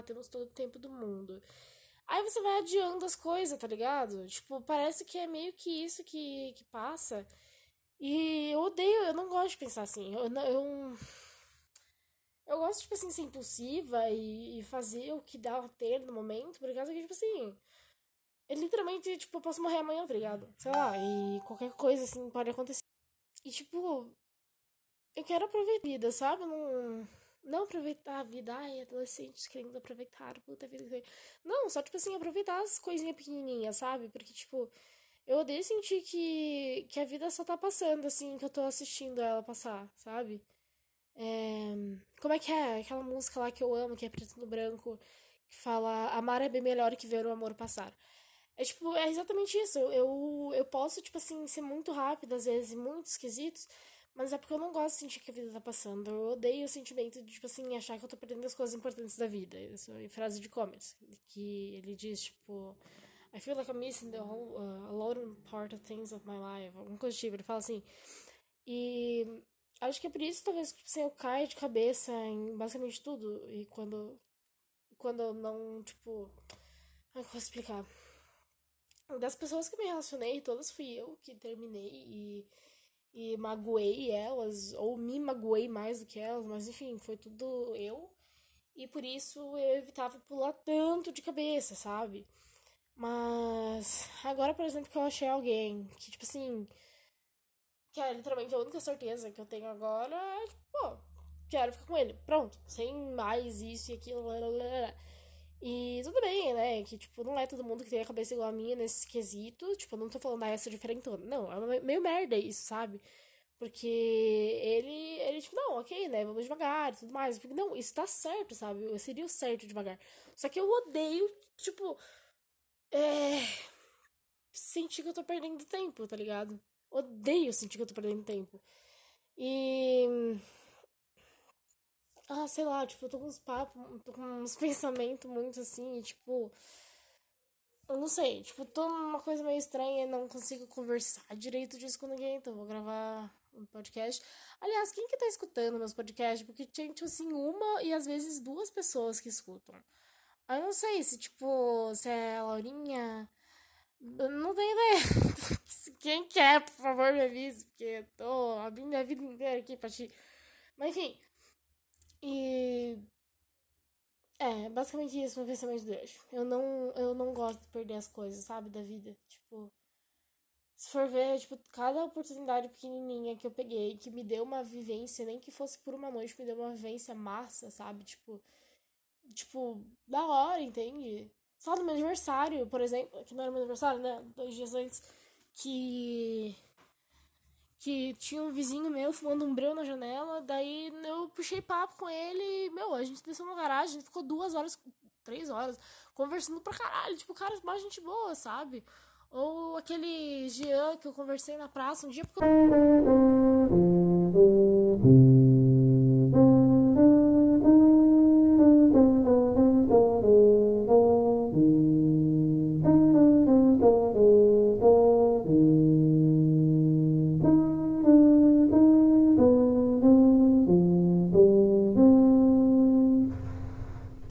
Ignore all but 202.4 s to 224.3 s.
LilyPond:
\new Staff \with { instrumentName = "tuba" } { \time 4/4 \tempo 4 = 92 dis'8 d'8 c'4 f4 g4 | c2 c'4 d'4 | dis'4. d'8 c'8 b8 c'8 ais8 | gis4 ais4 dis2 |
dis'8 d'8 c'8 ais8 gis4 ais4 | dis2. dis'4 | d'4 dis'4 b4 c'4 | f4 g4 c'2 | }